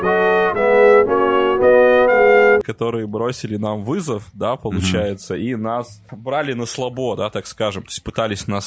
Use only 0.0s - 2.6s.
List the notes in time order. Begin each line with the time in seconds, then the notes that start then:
0.00 F#3 F#4 A4 D#5
0.53 G#3 B3 G#4 E5
1.04 A#3 C#4 F#4 C#5
1.56 B3 D#5
2.07 G#3 G#4 F5